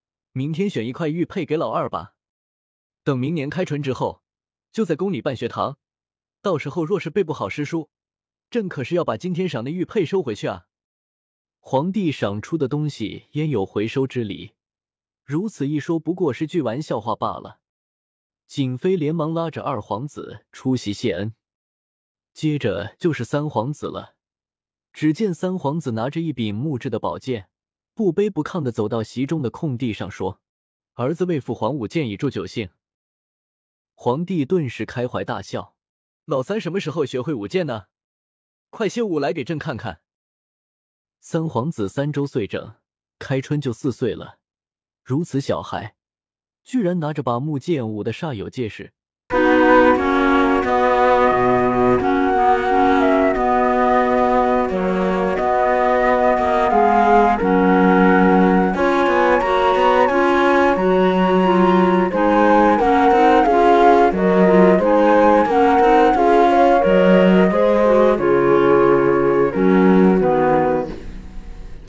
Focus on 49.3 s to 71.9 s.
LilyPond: <<
  \new Staff \with { instrumentName = "flute" } { \time 4/4 \tempo 4 = 89 b'4 cis''4 dis''2 | fis''4. e''8 dis''2 | cis''4 dis''2 f''4 | fis''2 gis''4 ais''4 |
gis''4 ais''2 gis''4 | fis''4 f''4 dis''4 gis''4 | fis''4 f''4 dis''2 | cis''2 ais'4 b'4 | }
  \new Staff \with { instrumentName = "horn" } { \time 4/4 fis'1~ | fis'1~ | fis'2. gis'4 | ais'2 cis''2~ |
cis''2. c''4 | ais'4 gis'4 ais'4 c''4 | ais'4 gis'8 cis''4~ cis''16 ais'16 c''4 | gis'2 fis'2 | }
  \new Staff \with { instrumentName = "clarinet" } { \time 4/4 dis'4 cis'4 b2 | cis'8 b8 cis'4 b2 | fis4 b2. | cis'2 f'4 fis'4 |
f'4 fis'4 f'4 dis'4 | cis'8 dis'8 f'4 fis'8 f'8 dis'4 | cis'8 dis'8 f'4 ais'4 gis'8 fis'8 | f'2 cis'4 b4 | }
  \new Staff \with { instrumentName = "cello" } { \time 4/4 b4 ais4 b4 b,4 | ais2 b2 | ais4 b4. ais8 gis4 | fis2 cis'8 b8 ais8 b8 |
cis'4 fis2 gis4 | ais8 c'8 cis'4 fis4 gis4 | ais8 c'8 cis'4 fis4 gis4 | cis2 fis4 dis4 | }
>>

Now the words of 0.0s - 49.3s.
明天选一块玉佩给老二吧。等明年开春之后。就在宫里办学堂，到时候若是背不好诗书，朕可是要把今天赏的玉佩收回去啊！皇帝赏出的东西焉有回收之理？如此一说，不过是句玩笑话罢了。景妃连忙拉着二皇子出席谢恩，接着就是三皇子了。只见三皇子拿着一柄木质的宝剑，不卑不亢的走到席中的空地上，说：“儿子为父皇武剑以助酒兴。”皇帝顿时开怀大笑：“老三什么时候学会舞剑呢？快些舞来给朕看看。”三皇子三周岁整，开春就四岁了，如此小孩，居然拿着把木剑舞的煞有介事，